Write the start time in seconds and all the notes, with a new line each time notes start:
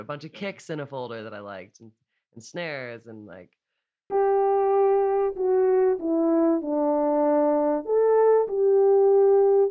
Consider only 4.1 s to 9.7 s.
4.10 G4
5.36 F#4
5.99 E4
6.61 D4
7.85 A4
8.48 G4